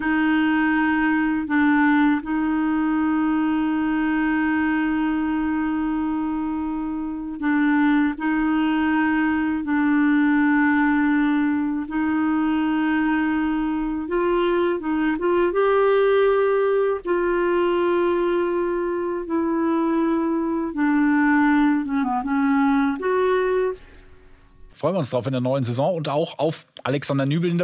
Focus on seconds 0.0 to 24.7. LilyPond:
\new Staff \with { instrumentName = "clarinet" } { \time 4/4 \tempo 4 = 81 dis'2 d'4 dis'4~ | dis'1~ | dis'2 d'4 dis'4~ | dis'4 d'2. |
dis'2. f'4 | dis'8 f'8 g'2 f'4~ | f'2 e'2 | d'4. cis'16 b16 cis'4 fis'4 | }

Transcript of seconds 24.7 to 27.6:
Freuen wir uns drauf in der neuen Saison und auch auf Alexander Nübel in der